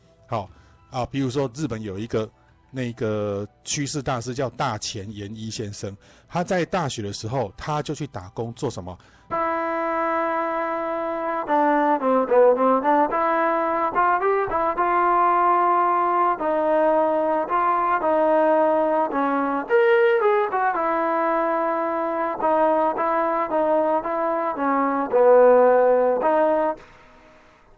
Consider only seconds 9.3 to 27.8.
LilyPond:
\new Staff \with { instrumentName = "trombone" } { \time 4/4 \tempo 4 = 110 e'1 | d'4 c'8 b8 c'8 d'8 e'4~ | e'8 f'8 g'8 e'8 f'2~ | f'4 dis'2 f'4 |
dis'2 cis'4 ais'4 | gis'8 fis'8 e'2. | dis'4 e'4 dis'4 e'4 | cis'4 b2 dis'4 | }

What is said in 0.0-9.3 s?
好啊，比如说日本有一个那个趋势大师叫大前研一先生，他在大学的时候他就去打工做什么